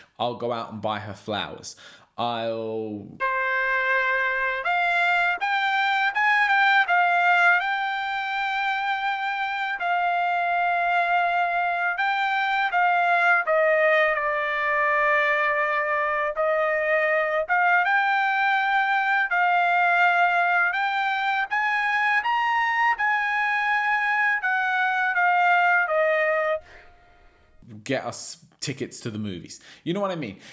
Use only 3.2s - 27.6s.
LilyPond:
\new Staff \with { instrumentName = "trumpet" } { \time 4/4 \tempo 4 = 82 c''2 f''4 g''4 | gis''8 g''8 f''4 g''2~ | g''4 f''2. | g''4 f''4 dis''4 d''4~ |
d''2 dis''4. f''8 | g''2 f''2 | g''4 gis''4 ais''4 gis''4~ | gis''4 fis''4 f''4 dis''4 | }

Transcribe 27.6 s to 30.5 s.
get us tickets to the movies. You know what I mean?